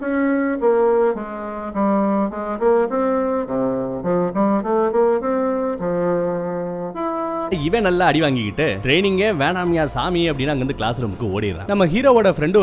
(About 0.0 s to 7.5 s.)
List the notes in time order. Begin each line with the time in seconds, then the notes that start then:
0.00 C#4
0.60 A#3
1.14 G#3
1.73 G3
2.30 G#3
2.59 A#3
2.89 C4
3.46 C3
4.03 F3
4.33 G3
4.63 A3
4.91 A#3
5.20 C4
5.79 F3
6.94 E4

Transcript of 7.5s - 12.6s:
இவன் நல்லா அடி வாங்கிக்கிட்டு ட்ரைனிங்கே வேணாமியா சாமி அப்படின்னு அங்கிருந்து கிளாஸ் ரூமுக்கு ஓடிடுறான் நம்ம ஹீரோவோட ஃப்ரெண்டு